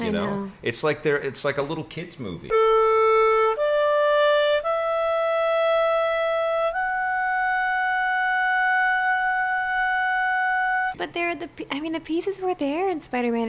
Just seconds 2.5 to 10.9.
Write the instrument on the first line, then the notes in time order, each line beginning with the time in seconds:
clarinet
2.50 A4
3.56 D5
4.62 E5
6.72 F#5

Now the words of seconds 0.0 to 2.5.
You I know? know. it's like they're it's like a little kids movie.